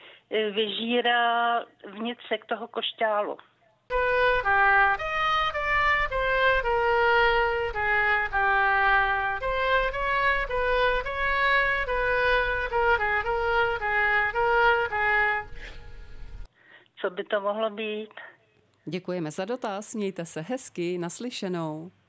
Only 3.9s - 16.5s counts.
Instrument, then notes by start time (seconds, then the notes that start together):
oboe
3.90 B4
4.43 G4
4.98 D#5
5.53 D5
6.10 C5
6.63 A#4
7.74 G#4
8.31 G4
9.41 C5
9.92 C#5
10.49 B4
11.04 C#5
11.86 B4
12.70 A#4
12.98 G#4
13.24 A#4
13.80 G#4
14.33 A#4
14.90 G#4